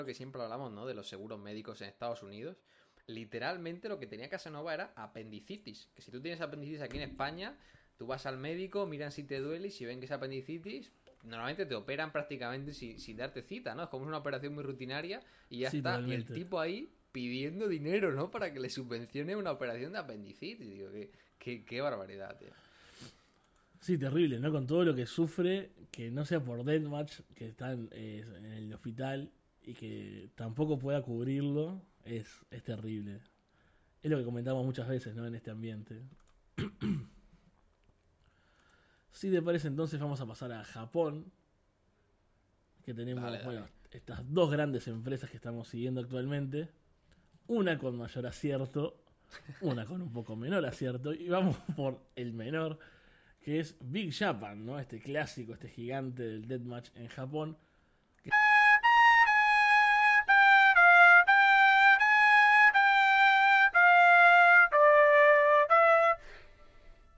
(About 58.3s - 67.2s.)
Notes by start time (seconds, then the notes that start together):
58.30 G#5
58.83 A#5
59.26 G#5
60.27 G5
60.75 F5
61.26 G5
61.99 G#5
62.73 G5
63.73 F5
64.72 D5
65.69 E5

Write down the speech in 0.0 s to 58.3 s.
lo que siempre hablamos, ¿no? De los seguros médicos en Estados Unidos. Literalmente lo que tenía Casanova era apendicitis. Que si tú tienes apendicitis aquí en España, Tú vas al médico, miran si te duele y si ven que es apendicitis, normalmente te operan prácticamente sin, darte cita, ¿no? Es como una operación muy rutinaria y ya está. Y el tipo ahí pidiendo dinero, ¿no? Para que le subvencione una operación de apendicitis. Digo, qué, qué, barbaridad, tío. Sí, terrible, ¿no? Con todo lo que sufre, que no sea por Deathmatch, que está en, en el hospital y que tampoco pueda cubrirlo, es, es terrible. Es lo que comentamos muchas veces, ¿no? En este ambiente. Si te parece, entonces vamos a pasar a Japón. Que tenemos, bueno, estas dos grandes empresas que estamos siguiendo actualmente. Una con mayor acierto, una con un poco menor acierto. Y vamos por el menor, que es Big Japan, ¿no? Este clásico, este gigante del Deathmatch en Japón. Que